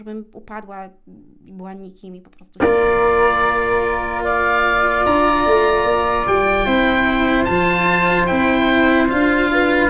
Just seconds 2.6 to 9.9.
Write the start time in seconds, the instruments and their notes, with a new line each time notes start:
2.60 tuba A#3, cello F4, flute A#4, oboe D5
4.24 flute D5, oboe F5
5.05 tuba D4, oboe A#5
5.45 tuba A3
5.84 tuba A#3
6.27 tuba G3, oboe G5
6.65 tuba C4, cello E4, flute C5
7.44 tuba F3, cello F4, oboe A5
8.26 tuba C4, cello E4, oboe G5
9.08 tuba D4, cello F4, oboe F5
9.51 flute B4